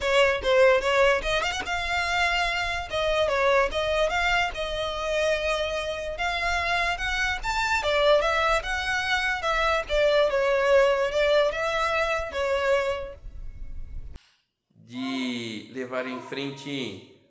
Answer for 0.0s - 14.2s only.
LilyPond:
\new Staff \with { instrumentName = "violin" } { \time 4/4 \tempo 4 = 146 cis''4 c''4 cis''4 dis''8 f''16 fis''16 | f''2. dis''4 | cis''4 dis''4 f''4 dis''4~ | dis''2. f''4~ |
f''4 fis''4 a''4 d''4 | e''4 fis''2 e''4 | d''4 cis''2 d''4 | e''2 cis''2 | }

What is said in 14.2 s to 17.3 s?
de levar em frente